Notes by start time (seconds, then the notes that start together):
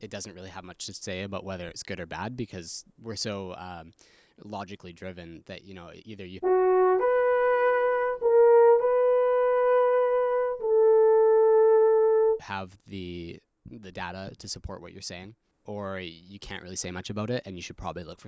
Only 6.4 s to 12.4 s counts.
6.42 F#4
6.99 B4
8.21 A#4
8.79 B4
10.59 A4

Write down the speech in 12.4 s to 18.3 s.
have the the data to support what you're saying or you can't really say much about it and you should probably look for